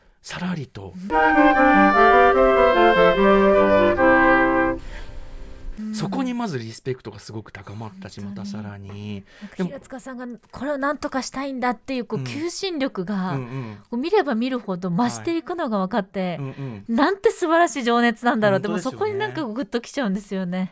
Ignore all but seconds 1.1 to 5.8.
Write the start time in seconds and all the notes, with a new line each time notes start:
1.10 D#4 A#4 G5
1.33 D4 C5
1.54 C4 D4 D5
1.73 G3
1.92 A3 G4 F5
2.10 B3
2.33 C4 C5 E5
2.55 B3
2.71 A3 F4 F5
2.93 F3 A4 E5
3.14 G3 G4 D5
3.54 G2 B4
3.76 F4
3.95 C3 E4 G4 C5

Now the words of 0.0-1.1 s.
さらりと、